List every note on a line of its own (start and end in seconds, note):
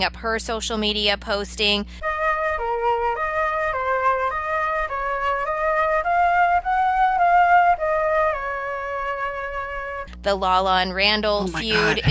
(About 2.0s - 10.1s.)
2.01 2.58 D#5
2.58 3.15 A#4
3.15 3.72 D#5
3.72 4.30 C5
4.30 4.88 D#5
4.88 5.45 C#5
5.45 6.03 D#5
6.03 6.61 F5
6.63 7.18 F#5
7.18 7.76 F5
7.78 8.32 D#5
8.32 10.05 C#5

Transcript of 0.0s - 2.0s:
up her social media posting.